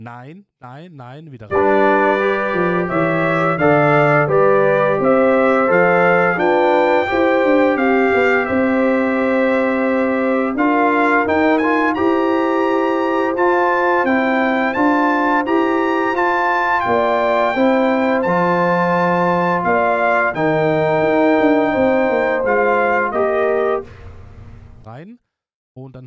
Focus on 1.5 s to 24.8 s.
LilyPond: <<
  \new Staff \with { instrumentName = "trumpet" } { \time 4/4 \tempo 4 = 86 d''2 e''4 f''4 | d''4 e''4 f''4 g''4~ | g''4 f''4 e''2~ | e''4 f''4 g''8 gis''8 ais''4~ |
ais''4 a''4 g''4 a''4 | ais''4 a''4 g''2 | a''2 f''4 g''4~ | g''2 f''4 dis''4 | }
  \new Staff \with { instrumentName = "horn" } { \time 4/4 b'2 cis''4 d''4 | b'4 c''2 b'4 | c''4 g'4 c''2~ | c''4 ais'2 c''4~ |
c''1~ | c''2 d''4 c''4~ | c''2 d''4 ais'4~ | ais'4 c''2 ais'4 | }
  \new Staff \with { instrumentName = "trombone" } { \time 4/4 d'4 g'2 a'4 | g'2 a'4 d'4 | g'1~ | g'4 f'4 dis'8 f'8 g'4~ |
g'4 f'4 e'4 f'4 | g'4 f'2 e'4 | f'2. dis'4~ | dis'2 f'4 g'4 | }
  \new Staff \with { instrumentName = "tuba" } { \time 4/4 g4. f8 e4 d4 | g4 c'4 f4 f'4 | e'8 d'8 c'8 b8 c'2~ | c'4 d'4 dis'4 e'4~ |
e'4 f'4 c'4 d'4 | e'4 f'4 ais4 c'4 | f2 ais4 dis4 | dis'8 d'8 c'8 ais8 gis4 ais4 | }
>>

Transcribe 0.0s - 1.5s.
nein, nein, nein, wieder